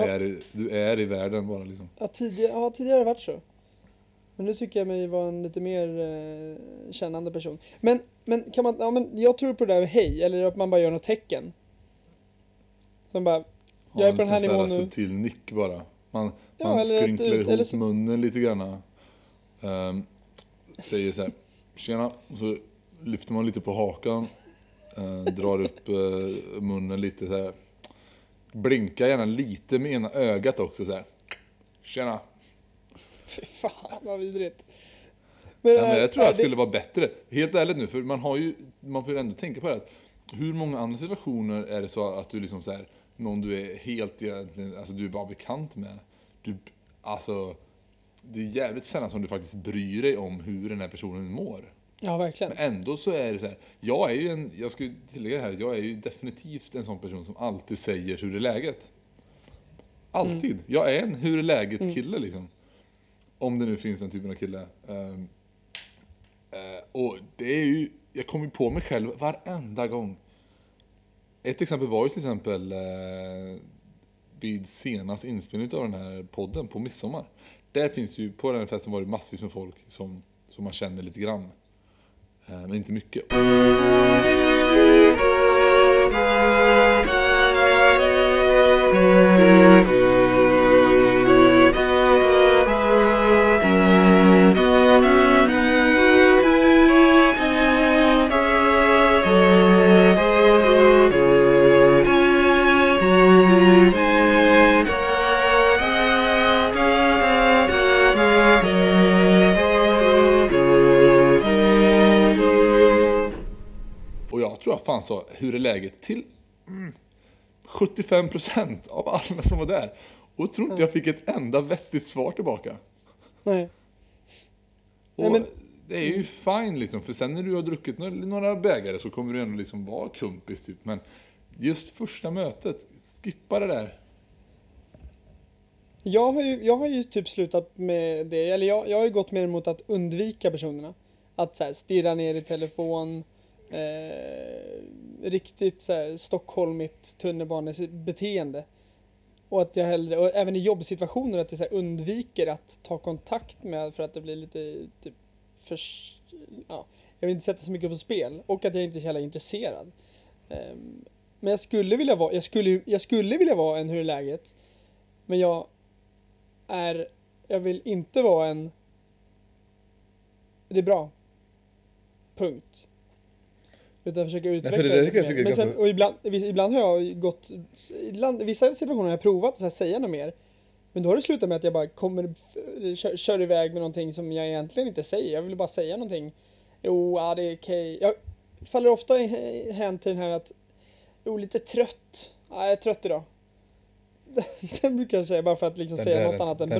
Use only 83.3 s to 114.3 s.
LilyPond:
<<
  \new Staff \with { instrumentName = "violin" } { \time 4/4 \tempo 4 = 64 dis''2 cis''4 f''4 | fis''8 f''8 dis''4 cis''4 b'4~ | b'8 cis''8 dis''4 e''2 | dis''8 e''8 fis''4 gis''2 |
e''4 dis''2 cis''4 | gis''4 ais''4 gis''4 fis''4~ | fis''4 f''4 fis''8 f''8 dis''4~ | dis''4 cis''4 dis''4 c''4 | }
  \new Staff \with { instrumentName = "violin" } { \time 4/4 fis'4. gis'8 ais'4 b'4 | cis''4. b'4 ais'8 fis'4~ | fis'4 b'2 ais'4 | fis'4 b'4. cis''8 dis''4 |
cis''2 c''4 gis'4 | cis''2 c''4 cis''4 | dis''4 cis''2. | c''4 gis'4 ais'4 gis'4 | }
  \new Staff \with { instrumentName = "viola" } { \time 4/4 b8 cis'8 dis'8 e'8 fis'4 gis'4 | fis'2~ fis'8 e'8 dis'4~ | dis'8 e'8 fis'4 gis'4 cis'4 | b4. fis'8 e'4 dis'4 |
gis'4 a'4 gis'8 fis'8 f'4~ | f'4 fis'8 f'8 dis'4 ais'4 | gis'2 fis'8 gis'8 ais'4 | gis'8 fis'8 f'4 dis'2 | }
  \new Staff \with { instrumentName = "cello" } { \time 4/4 b,4 b4 ais4 gis4 | ais4 b4 fis4 b,4~ | b,4 b8 ais8 gis4 fis4 | b8 cis'8 dis'4 e'4 c'4 |
cis'4 fis4 gis4 cis4 | cis'4 fis4 gis4 ais4 | c'4 cis'8 c'8 ais8 gis8 fis4 | gis4 cis4 g4 gis4 | }
>>